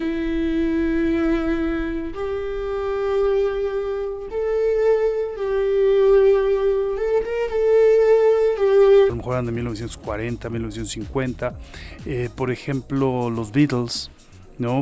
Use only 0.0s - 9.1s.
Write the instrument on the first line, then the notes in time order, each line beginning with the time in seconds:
viola
0.00 E4
2.14 G4
4.31 A4
5.36 G4
6.96 A4
7.25 A#4
7.50 A4
8.57 G4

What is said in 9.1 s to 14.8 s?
lo mejor eran de 1940, 1950. Eh, por ejemplo, los Beatles, ¿no?